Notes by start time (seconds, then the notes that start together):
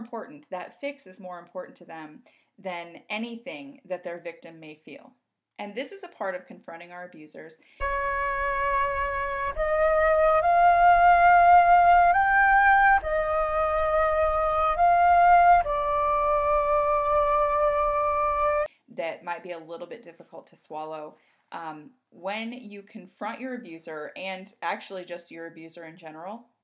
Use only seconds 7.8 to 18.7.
7.80 C#5
9.55 D#5
10.41 F5
12.12 G5
13.02 D#5
14.76 F5
15.64 D5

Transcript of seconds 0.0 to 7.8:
important. That fix is more important to them than anything that their victim may feel. And this is a part of confronting our abusers